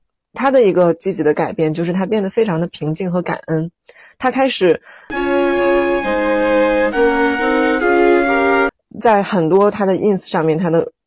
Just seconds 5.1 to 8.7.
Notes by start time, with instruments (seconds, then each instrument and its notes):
5.10 bassoon C#4, viola F4, violin C#5, trumpet G#5
5.56 bassoon C#3
6.03 bassoon G#3, viola D#4, violin C5
6.91 bassoon A#3, viola C#4, violin A#4, trumpet F#5
7.38 bassoon C4, viola D#4
7.79 bassoon C#4, viola F4, violin G#4, trumpet F5
8.26 viola G4, violin A#4